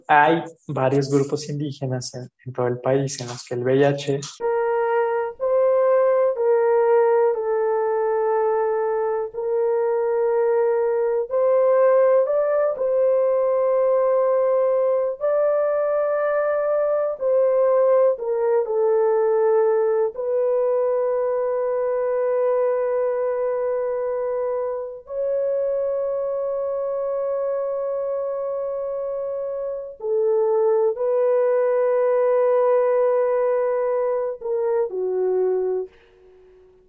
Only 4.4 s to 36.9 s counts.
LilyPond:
\new Staff \with { instrumentName = "horn" } { \time 4/4 \tempo 4 = 61 ais'4 c''4 ais'4 a'4~ | a'4 ais'2 c''4 | d''8 c''2~ c''8 d''4~ | d''4 c''4 ais'8 a'4. |
b'1~ | b'4 cis''2.~ | cis''2 a'4 b'4~ | b'2~ b'8 ais'8 fis'4 | }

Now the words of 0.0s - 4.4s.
hay varios grupos indígenas en, en todo el país en los que el VIH